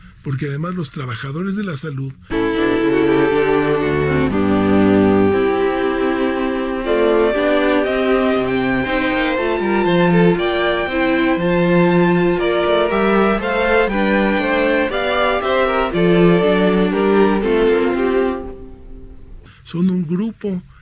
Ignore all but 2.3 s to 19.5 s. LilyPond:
<<
  \new Staff \with { instrumentName = "violin" } { \time 4/4 \tempo 4 = 119 a'1 | g'1~ | g'4 d''2 dis''4~ | dis''16 g''4.~ g''16 a''2 |
g''2 a''2 | d''4 e''4 f''4 g''4~ | g''4 f''4 e''4 d''4~ | d''4 ais'4 a'4 g'4 | }
  \new Staff \with { instrumentName = "violin" } { \time 4/4 e'4~ e'16 fis'16 g'4. fis'4 | d'2 e'2~ | e'4 f'4 g'2~ | g'4 c''4. ais'8 c''8 a'8 |
d''4 c''2. | ais'2 c''4 b'4 | c''4 d''4 c''8 ais'8 a'4~ | a'4 g'4 f'2 | }
  \new Staff \with { instrumentName = "viola" } { \time 4/4 cis'8 d'8 e'4 d'4. c'8 | b2 c'2~ | c'4 a4 d'4 c'4~ | c'4 dis'4 f'2~ |
f'4 e'4 f'2~ | f'4 g'4 a'4 d'4~ | d'4 g'2 f'4 | d'2 c'2 | }
  \new Staff \with { instrumentName = "cello" } { \time 4/4 a,8 b,8 cis4 d4 d,4 | g,2 c'2~ | c'2 b4 c'4 | c4 c'8 ais8 a8 g8 f4 |
ais4 c'4 f2 | ais8 a8 g4 a4 g4 | a4 b4 c'4 f4 | fis4 g4 a8 ais8 c'4 | }
>>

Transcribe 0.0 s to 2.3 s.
porque además los trabajadores de la salud